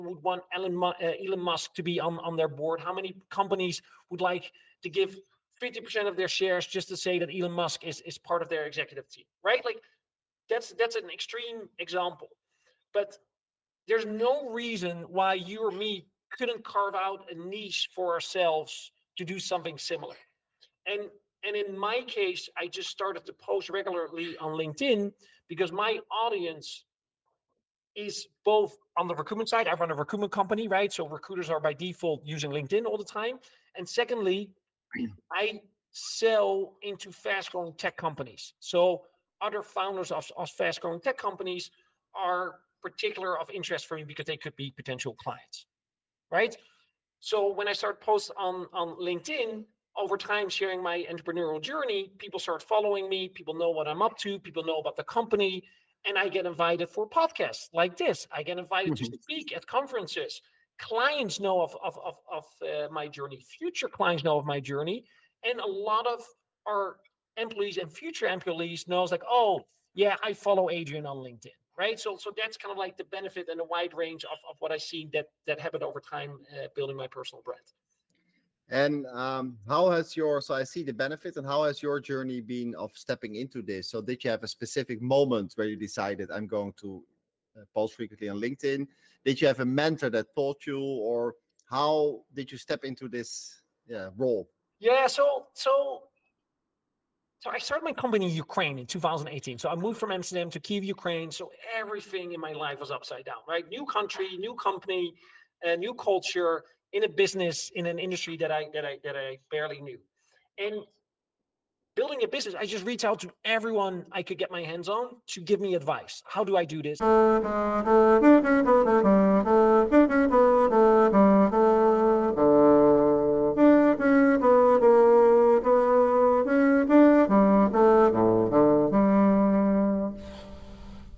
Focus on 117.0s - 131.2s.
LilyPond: \new Staff \with { instrumentName = "bassoon" } { \time 4/4 \tempo 4 = 146 a4 gis4 a4 d'8 cis'8 | b8 a8 g4 a4 d'8 cis'8 | b4 a4 g4 a4~ | a4 d2. |
d'4 cis'4 b4 ais4~ | ais4 b2 cis'4 | d'4 g4 a4 a,4 | d4 g2. | }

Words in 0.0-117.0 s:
would want Elon, uh, Elon Musk to be on, on their board, how many companies would like to give 50% of their shares just to say that Elon Musk is, is part of their executive team, right? Like that's that's an extreme example. But there's no reason why you or me couldn't carve out a niche for ourselves to do something similar. And and in my case, I just started to post regularly on LinkedIn because my audience is both on the recruitment side. I run a recruitment company, right? So recruiters are by default using LinkedIn all the time. And secondly, I sell into fast growing tech companies. So other founders of, of fast growing tech companies are particular of interest for me because they could be potential clients, right? So when I start posts on, on LinkedIn, over time sharing my entrepreneurial journey, people start following me, people know what I'm up to, people know about the company, and I get invited for podcasts like this. I get invited mm-hmm. to speak at conferences. Clients know of, of, of, of uh, my journey, future clients know of my journey, and a lot of our employees and future employees knows like, oh, yeah, I follow Adriaan on LinkedIn, right? So, so that's kind of like the benefit and the wide range of, of what I see that that happened over time uh, building my personal brand. And um, how has your so I see the benefit and how has your journey been of stepping into this? So did you have a specific moment where you decided I'm going to uh, post frequently on LinkedIn? Did you have a mentor that taught you, or how did you step into this yeah, role? Yeah, so so so I started my company in Ukraine in 2018. So I moved from Amsterdam to Kiev, Ukraine. So everything in my life was upside down, right? New country, new company, a new culture in a business in an industry that I that I that I barely knew. And building a business, I just reached out to everyone I could get my hands on to give me advice. How do I do this?